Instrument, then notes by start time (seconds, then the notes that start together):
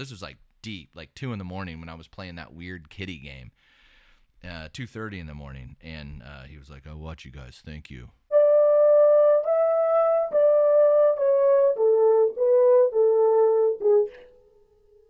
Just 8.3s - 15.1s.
horn
8.30 D5
9.44 E5
10.31 D5
11.17 C#5
11.76 A4
12.36 B4
12.92 A4
13.80 G#4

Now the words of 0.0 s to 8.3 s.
This was like deep, like two in the morning when I was playing that weird kitty game. Uh, two thirty in the morning, and uh, he was like, "I watch you guys. Thank you."